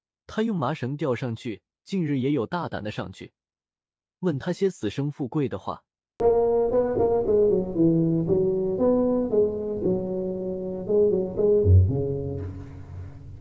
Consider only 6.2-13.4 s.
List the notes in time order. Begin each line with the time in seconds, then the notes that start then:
6.20 A#3
6.71 B3
6.98 A#3
7.26 G#3
7.49 F#3
7.74 E3
8.27 F#3
8.78 B3
9.30 G#3
9.83 F#3
10.87 G#3
11.10 F#3
11.37 G#3
11.63 F#2
11.88 C#3